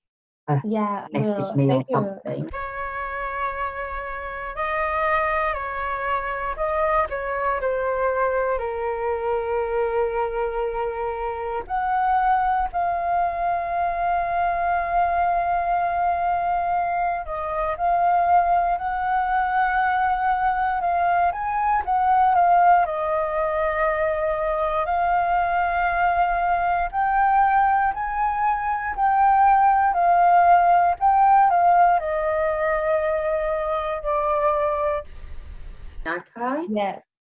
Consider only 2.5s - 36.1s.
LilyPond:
\new Staff \with { instrumentName = "flute" } { \time 4/4 \tempo 4 = 59 cis''2 dis''4 cis''4 | dis''8 cis''8 c''4 ais'2~ | ais'4 fis''4 f''2~ | f''2~ f''8 dis''8 f''4 |
fis''2 f''8 gis''8 fis''8 f''8 | dis''2 f''2 | g''4 gis''4 g''4 f''4 | g''8 f''8 dis''2 d''4 | }